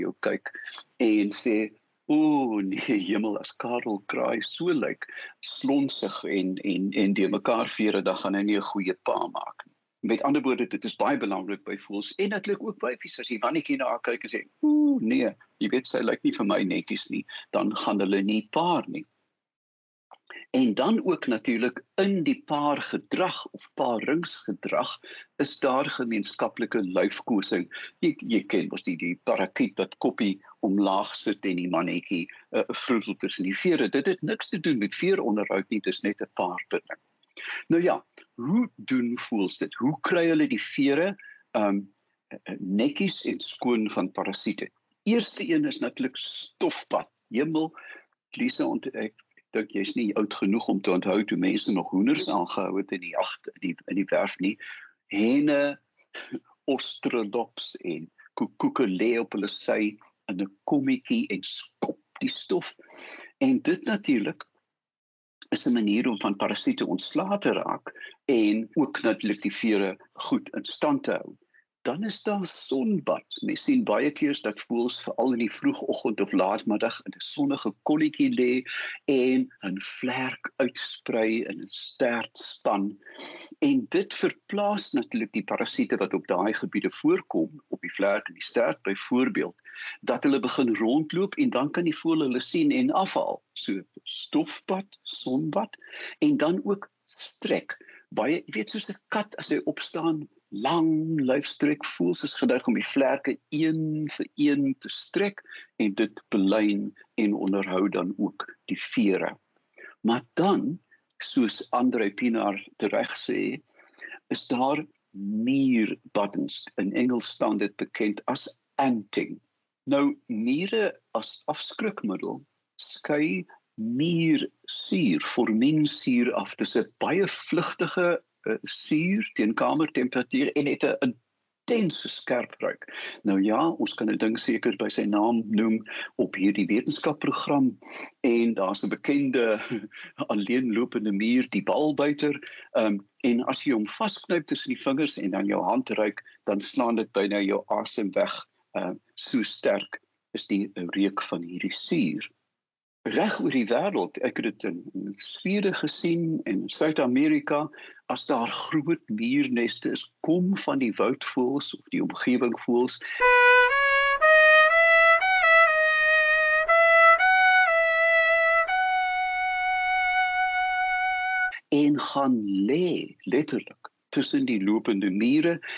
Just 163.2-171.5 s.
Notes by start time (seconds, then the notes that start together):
163.20 B4
163.69 C#5
164.20 D#5
164.69 E5
165.20 F#5
165.42 E5
165.66 D#5
166.67 E5
167.18 F#5
167.66 E5
168.67 F#5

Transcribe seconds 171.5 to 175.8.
en gaan lê letterlik tussen die lopende mure